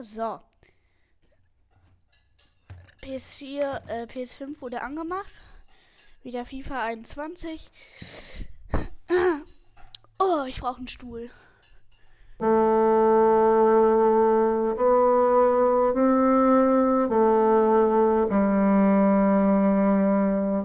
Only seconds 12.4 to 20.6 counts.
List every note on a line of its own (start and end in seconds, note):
12.40 14.75 A3
14.76 15.93 B3
15.93 17.08 C4
17.08 18.26 A3
18.29 20.64 G3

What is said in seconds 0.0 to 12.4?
So. PS4, äh, PS5 wurde angemacht. Wieder FIFA 21. Oh, ich brauche einen Stuhl.